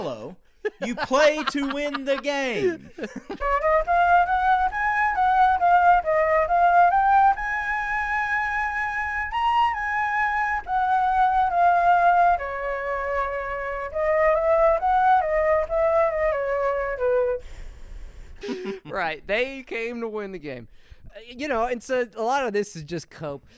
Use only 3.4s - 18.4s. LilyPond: \new Staff \with { instrumentName = "flute" } { \time 4/4 \tempo 4 = 137 cis''8 dis''8 f''4 fis''4 gis''4 | fis''4 f''4 dis''4 f''4 | g''4 gis''2.~ | gis''4. ais''4 gis''4.~ |
gis''8 fis''2 f''4.~ | f''8 cis''2.~ cis''8 | dis''4 e''4 fis''4 dis''4 | e''4 dis''8 cis''4. b'4 | }